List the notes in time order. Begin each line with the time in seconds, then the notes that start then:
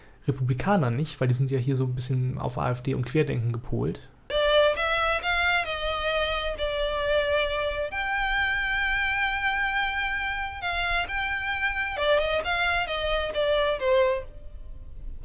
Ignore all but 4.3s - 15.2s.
4.30 D5
4.76 E5
5.22 F5
5.65 D#5
6.58 D5
7.90 G5
10.61 F5
11.08 G5
11.97 D5
12.19 D#5
12.44 F5
12.87 D#5
13.33 D5
13.79 C5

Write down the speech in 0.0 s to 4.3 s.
Republikanern nicht, weil die sind ja hier so ein bisschen auf AfD und Querdenken gepolt